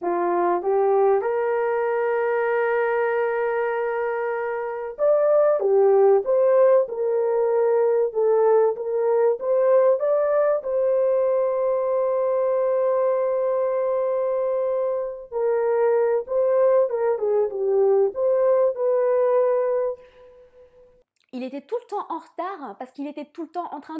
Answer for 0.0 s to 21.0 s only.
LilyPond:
\new Staff \with { instrumentName = "horn" } { \time 4/4 \tempo 4 = 96 f'4 g'4 ais'2~ | ais'1 | d''4 g'4 c''4 ais'4~ | ais'4 a'4 ais'4 c''4 |
d''4 c''2.~ | c''1~ | c''8 ais'4. c''4 ais'8 gis'8 | g'4 c''4 b'2 | }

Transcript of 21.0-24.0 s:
il était tout le temps en retard parce qu'il était tout le temps en train